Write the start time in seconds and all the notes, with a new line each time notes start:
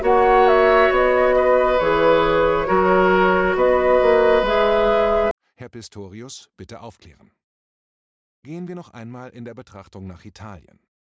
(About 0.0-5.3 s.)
0.00 A#3 F#4 C#5 F#5
0.48 E5
0.90 B3 D#5
1.35 B4
1.78 E3 G#4 C#5
2.65 F#3 F#4 A#4
3.55 B3 B4 D#5
4.01 A#3
4.42 G#3 G#4 E5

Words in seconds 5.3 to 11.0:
Herr Pistorius, bitte aufklären. Gehen wir noch einmal in der Betrachtung nach Italien.